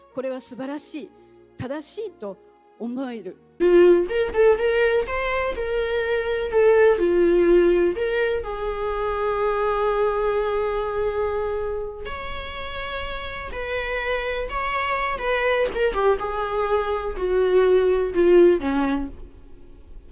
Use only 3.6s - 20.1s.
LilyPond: \new Staff \with { instrumentName = "viola" } { \time 4/4 \tempo 4 = 124 f'4 ais'8 a'8 ais'4 c''4 | ais'2 a'4 f'4~ | f'4 ais'4 gis'2~ | gis'1~ |
gis'4. cis''2~ cis''8~ | cis''8 b'2 cis''4. | b'4 ais'8 g'8 gis'2 | fis'2 f'4 cis'4 | }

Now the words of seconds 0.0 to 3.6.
これは素晴らしい正しいと思える。